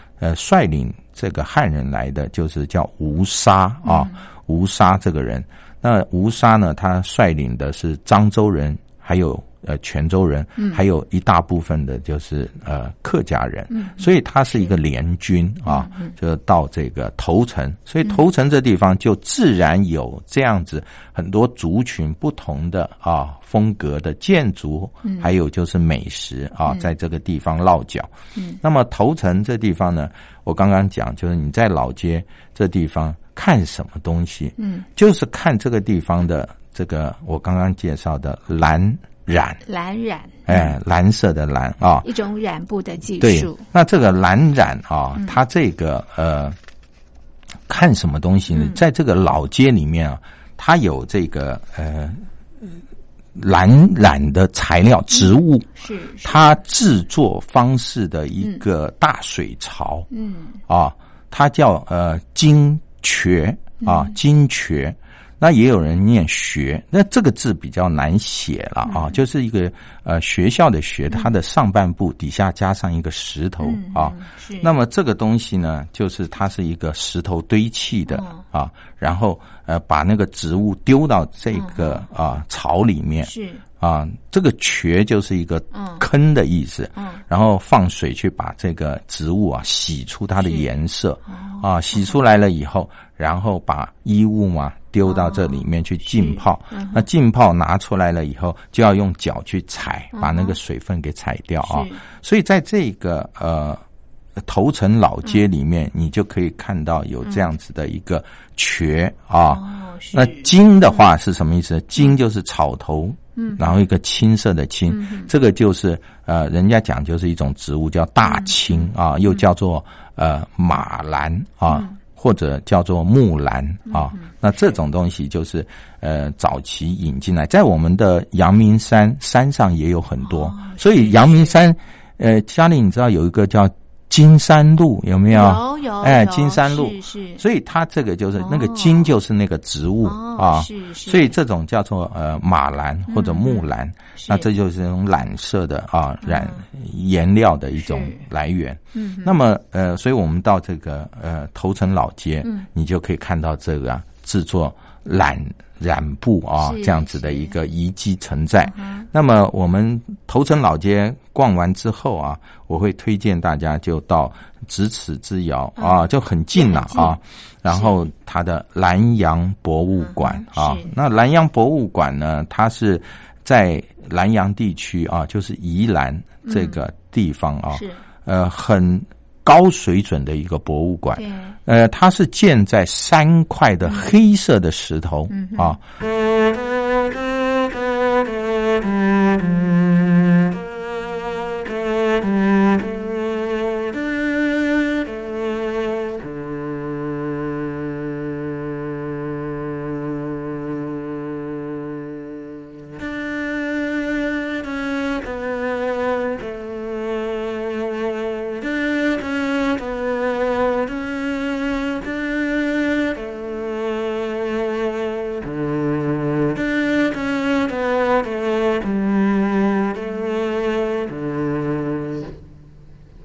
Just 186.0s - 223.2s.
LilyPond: \new Staff \with { instrumentName = "cello" } { \time 4/4 \tempo 4 = 53 a8 b8 c'8 b8 a8 g8 f4 | ais4 a8 g8 a4 d'4 | a4 d2.~ | d2. d'4~ |
d'8 cis'8 b4 a2 | d'8 cis'8 b4 cis'4 d'4 | a2 d4 d'8 cis'8 | b8 a8 g4 a4 d4 | }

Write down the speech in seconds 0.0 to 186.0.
呃，率领这个汉人来的就是叫吴沙啊，吴沙这个人。那吴沙呢，他率领的是漳州人，还有。呃，泉州人，还有一大部分的就是呃客家人，所以他是一个联军啊，就到这个头城，所以头城这地方就自然有这样子很多族群不同的啊风格的建筑，还有就是美食啊，在这个地方落脚。那么头城这地方呢，我刚刚讲就是你在老街这地方看什么东西，嗯，就是看这个地方的这个我刚刚介绍的蓝。染。蓝染，哎，蓝色的蓝啊，一种染布的技术。那这个蓝染啊，它这个呃，看什么东西呢？在这个老街里面啊，它有这个呃蓝染的材料植物，是它制作方式的一个大水槽，嗯。啊，它叫呃金雀啊金雀。那也有人念学，那这个字比较难写了啊，就是一个呃学校的学，它的上半部底下加上一个石头啊。那么这个东西呢，就是它是一个石头堆砌的啊，然后呃把那个植物丢到这个啊槽里面。是。啊，这个瘸就是一个坑的意思，嗯。然后放水去把这个植物啊洗出它的颜色，啊，洗出来了以后，然后把衣物嘛丢到这里面去浸泡，那浸泡拿出来了以后，就要用脚去踩，把那个水分给踩掉啊。所以在这个呃头城老街里面，你就可以看到有这样子的一个瘸啊。那金的话是什么意思？金就是草头。然后一个青色的青，这个就是呃，人家讲就是一种植物叫大青啊，又叫做呃马兰啊，或者叫做木兰啊。那这种东西就是呃早期引进来，在我们的阳明山山上也有很多，所以阳明山呃，家里你知道有一个叫。金山路有没有？有有。哎，金山路是，所以它这个就是那个金，就是那个植物啊。是是。所以这种叫做呃马兰或者木兰，那这就是那种染色的啊染颜料的一种来源。嗯。那么呃，所以我们到这个呃头城老街，你就可以看到这个制作染。染布啊，这样子的一个遗迹存在。那么我们头城老街逛完之后啊，我会推荐大家就到咫尺之遥啊，就很近了啊。然后它的南洋博物馆啊，那南洋博物馆呢，它是在南洋地区啊，就是宜兰这个地方啊，呃，很。高水准的一个博物馆，呃，它是建在三块的黑色的石头啊，